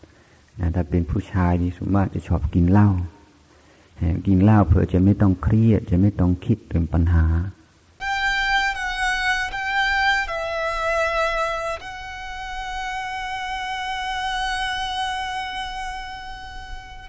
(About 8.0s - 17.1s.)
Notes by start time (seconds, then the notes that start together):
8.00 G5
8.74 F#5
9.51 G5
10.27 E5
11.80 F#5